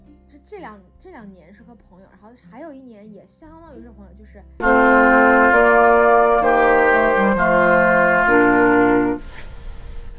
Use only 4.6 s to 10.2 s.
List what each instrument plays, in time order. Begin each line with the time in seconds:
4.60 bassoon A3, clarinet C4, oboe F4, flute C5
5.51 bassoon A#3, clarinet A#3, flute D5
6.40 bassoon D#3, oboe G4, flute C5
6.90 clarinet A3
7.14 clarinet G3
7.34 bassoon F3, clarinet A3, oboe F4
8.24 bassoon A#2, clarinet D4, flute A#4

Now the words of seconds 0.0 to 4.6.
这这两这两年是和朋友，然后还有一年也相当于是朋友，就是